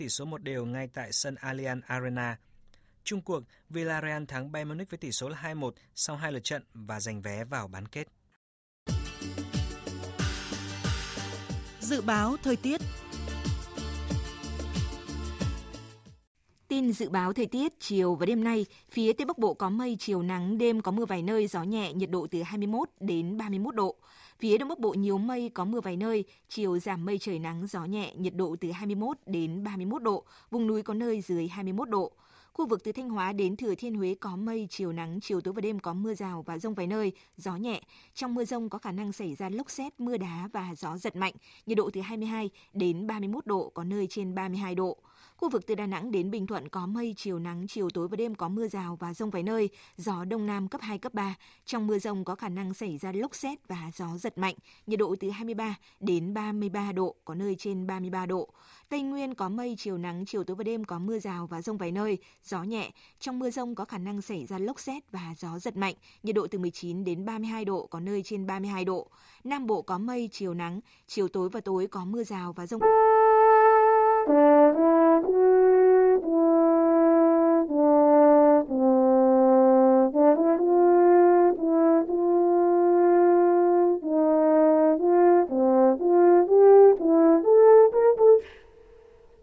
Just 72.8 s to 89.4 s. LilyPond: \new Staff \with { instrumentName = "horn" } { \time 4/4 \tempo 4 = 123 a'2. d'4 | e'4 fis'2 e'4~ | e'2 d'2 | c'2. d'8 e'8 |
f'2 e'4 f'4~ | f'2. dis'4~ | dis'4 f'4 c'4 f'4 | g'4 e'4 a'4 ais'8 a'8 | }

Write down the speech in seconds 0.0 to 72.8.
tỷ số 1 đều ngay tại sân Allianz Arena. Trung cuộc, Villarreal thắng Bayern Munich với tỷ số là 2-1 sau hai lượt trận và giành vé vào bán kết. Dự báo thời tiết Tin dự báo thời tiết chiều và đêm nay, phía Tây Bắc Bộ có mây, chiều nắng, đêm có mưa vài nơi, gió nhẹ, nhiệt độ từ 21 đến 31 độ. Phía Đông Bắc Bộ nhiều mây, có mưa vài nơi, chiều giảm mây trời nắng, gió nhẹ, nhiệt độ từ 21 đến 31 độ, vùng núi có nơi dưới 21 độ. Khu vực từ Thanh Hóa đến Thừa Thiên Huế có mây, chiều nắng, chiều tối và đêm có mưa rào và rông vài nơi, gió nhẹ. Trong mưa rông có khả năng xảy ra lốc xét, mưa đá và gió giật mạnh, nhiệt độ từ 22 đến 31 độ, có nơi trên 32 độ. Khu vực từ Đà Nẵng đến Bình Thuận có mây, chiều nắng, chiều tối và đêm có mưa rào và rông vài nơi, gió đông nam cấp 2, cấp 3. Trong mưa rông có khả năng xảy ra lốc xét và gió giật mạnh, nhiệt độ từ 23 đến 33 độ, có nơi trên 33 độ. Tây Nguyên có mây, chiều nắng, chiều tối và đêm có mưa rào và rông vài nơi, gió nhẹ. Trong mưa rông có khả năng xảy ra lốc xét và gió giật mạnh, nhiệt độ từ 19 đến 32 độ, có nơi trên 32 độ. Nam Bộ có mây, chiều nắng, chiều tối và tối có mưa rào và rông